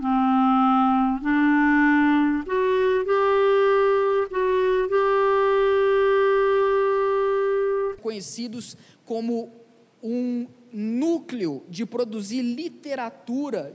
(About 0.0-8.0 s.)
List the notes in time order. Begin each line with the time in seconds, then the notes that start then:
0.00 C4
1.21 D4
2.46 F#4
3.04 G4
4.30 F#4
4.88 G4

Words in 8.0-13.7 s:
conhecidos como um núcleo de produzir literatura